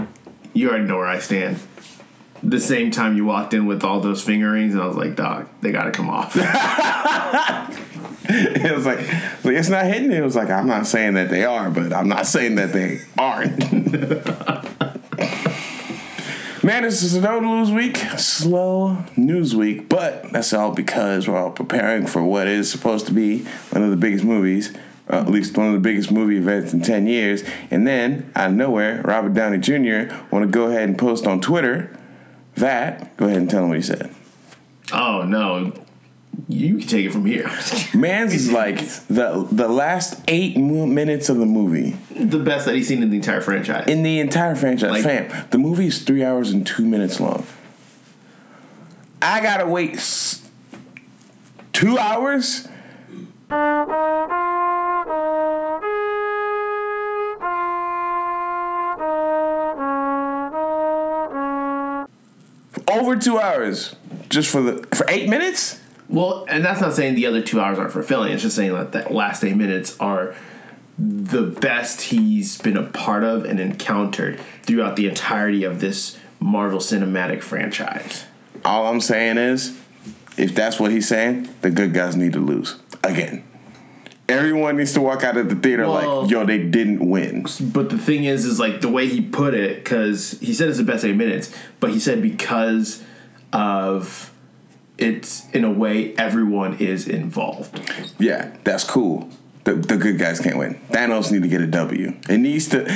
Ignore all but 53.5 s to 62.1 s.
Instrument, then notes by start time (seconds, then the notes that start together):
trombone
53.50 D4
53.90 D#4
54.29 F4
55.07 D#4
55.81 G#4
57.41 F4
58.98 D#4
59.76 C#4
60.51 D#4
61.30 C#4